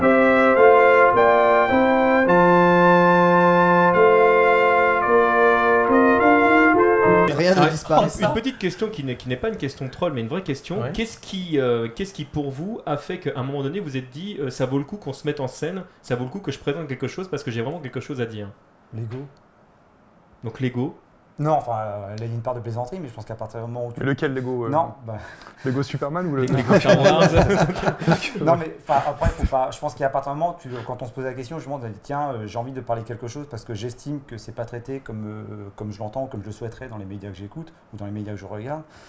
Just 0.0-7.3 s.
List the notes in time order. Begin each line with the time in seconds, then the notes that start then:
0.00 C4 G4 C5 E5
0.55 A3 F4 F5
1.13 A#3 D5 G5
1.68 C4 E4 C5
2.26 F3 F4 A5
3.93 A3 F5
5.01 A#3 A#4 D5
5.88 C4 D#5
6.19 D4 F5
6.45 D#4
6.73 F4 A4 C5
7.01 F3 D#4